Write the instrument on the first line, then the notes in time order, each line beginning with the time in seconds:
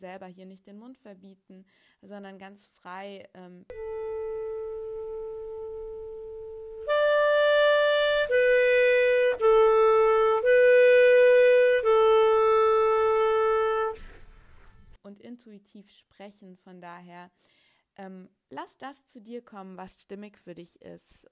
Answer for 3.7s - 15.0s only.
clarinet
3.70 A4
6.86 D5
8.29 B4
9.39 A4
10.43 B4
11.83 A4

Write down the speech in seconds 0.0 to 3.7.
selber hier nicht den Mund verbieten, sondern ganz frei ähm,